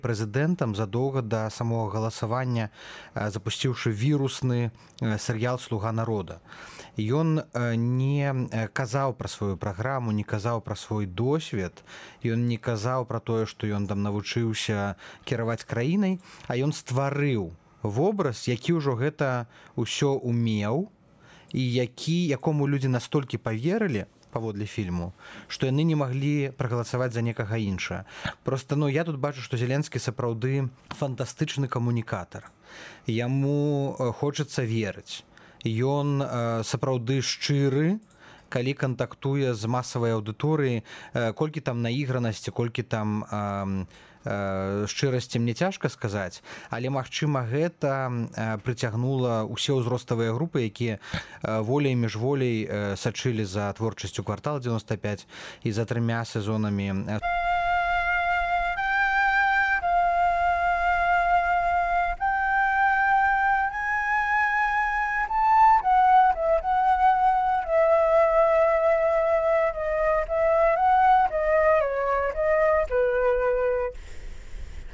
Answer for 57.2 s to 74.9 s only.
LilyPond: \new Staff \with { instrumentName = "flute" } { \time 4/4 \tempo 4 = 115 f''2. g''4~ | g''4 f''2.~ | f''4. g''2~ g''8~ | g''8 gis''2. a''8~ |
a''8 fis''4 e''8 fis''2 | e''1 | dis''4 e''4 fis''4 dis''4 | cis''4 dis''4 b'2 | }